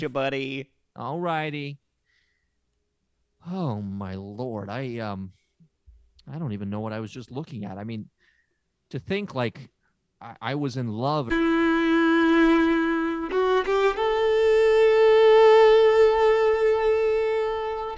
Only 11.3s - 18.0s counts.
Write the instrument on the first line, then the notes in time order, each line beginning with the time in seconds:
violin
11.30 E4
13.31 F#4
13.66 G4
13.96 A4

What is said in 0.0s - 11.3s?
you, buddy. All righty. Oh my lord. I um, I don't even know what I was just looking at. I mean, to think like I, I was in love